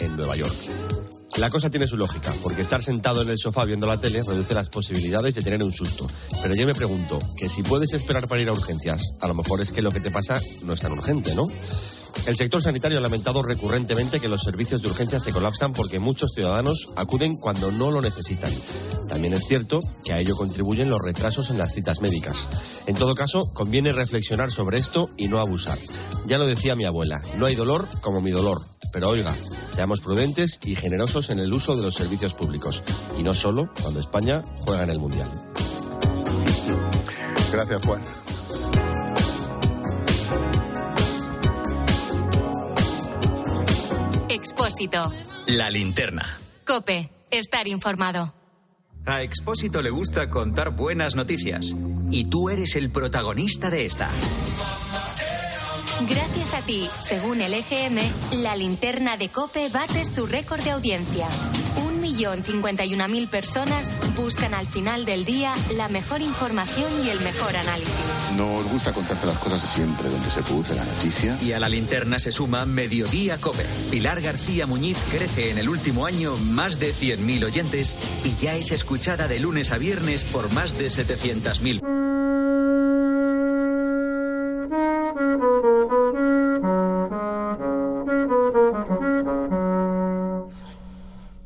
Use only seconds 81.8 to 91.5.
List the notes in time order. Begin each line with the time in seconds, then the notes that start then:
81.80 C#4
84.69 D#4
85.14 C#4
85.38 B3
85.61 A#3
85.88 B3
86.12 C#4
86.61 F#3
87.08 G#3
87.57 C#3
88.05 C#4
88.27 B3
88.52 A#3
88.71 G#3
88.89 F#3
88.99 C#4
89.24 C#3
89.49 F#3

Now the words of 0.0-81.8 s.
en Nueva York. La cosa tiene su lógica, porque estar sentado en el sofá viendo la tele reduce las posibilidades de tener un susto. Pero yo me pregunto, que si puedes esperar para ir a urgencias, a lo mejor es que lo que te pasa no es tan urgente, ¿no? El sector sanitario ha lamentado recurrentemente que los servicios de urgencia se colapsan porque muchos ciudadanos acuden cuando no lo necesitan. También es cierto que a ello contribuyen los retrasos en las citas médicas. En todo caso, conviene reflexionar sobre esto y no abusar. Ya lo decía mi abuela, no hay dolor como mi dolor. Pero oiga, seamos prudentes y generosos en el uso de los servicios públicos. Y no solo cuando España juega en el Mundial. Gracias, Juan. Expósito. La linterna. Cope. Estar informado. A Expósito le gusta contar buenas noticias. Y tú eres el protagonista de esta. Gracias a ti, según el EGM, la linterna de Cope bate su récord de audiencia. Un millón cincuenta y una mil personas buscan al final del día la mejor información y el mejor análisis. Nos gusta contarte las cosas siempre donde se produce la noticia. Y a la linterna se suma Mediodía Cope. Pilar García Muñiz crece en el último año más de 100.000 oyentes y ya es escuchada de lunes a viernes por más de 700.000